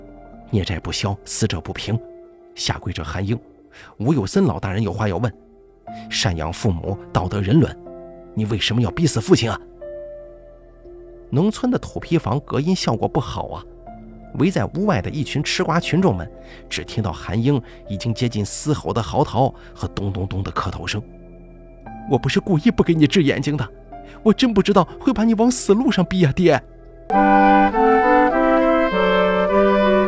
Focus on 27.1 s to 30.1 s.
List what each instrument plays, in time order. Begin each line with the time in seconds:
27.10 bassoon G3, clarinet D4, oboe B4, flute G5
27.70 bassoon A3, clarinet C4, oboe A4, flute F#5
28.00 bassoon B3, clarinet D4
28.30 bassoon C4, clarinet E4, oboe G4, flute E5
28.60 oboe C5
28.90 bassoon F#3, clarinet A4, flute D5
29.48 bassoon G3, clarinet G4, oboe B4
29.81 clarinet F#4